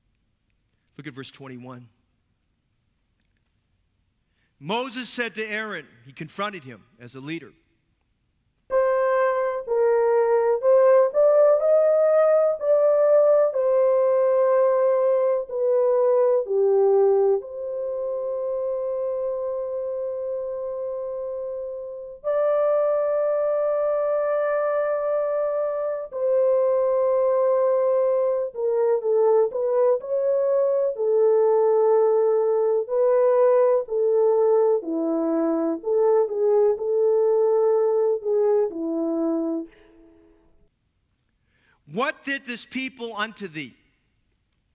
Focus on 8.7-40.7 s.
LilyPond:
\new Staff \with { instrumentName = "horn" } { \time 4/4 \tempo 4 = 62 c''4 ais'4 c''8 d''8 dis''4 | d''4 c''2 b'4 | g'4 c''2.~ | c''2 d''2~ |
d''2 c''2~ | c''8 ais'8 a'8 b'8 cis''4 a'4~ | a'4 b'4 a'4 e'4 | a'8 gis'8 a'4. gis'8 e'4 | }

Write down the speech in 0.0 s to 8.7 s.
Look at verse 21. Moses said to Aaron, he confronted him as a leader.